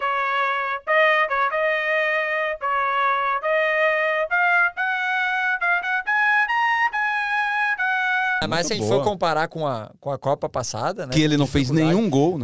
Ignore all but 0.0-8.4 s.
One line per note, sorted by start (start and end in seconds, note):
0.00 0.82 C#5
0.86 1.29 D#5
1.29 1.50 C#5
1.50 2.58 D#5
2.60 3.42 C#5
3.42 4.28 D#5
4.29 4.73 F5
4.76 5.60 F#5
5.60 5.82 F5
5.82 6.04 F#5
6.05 6.47 G#5
6.47 6.91 A#5
6.91 7.77 G#5
7.77 8.42 F#5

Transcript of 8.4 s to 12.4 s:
É, mas se a gente boa. for comparar com a, com a Copa passada, né? Que ele não fez nenhum gol, né?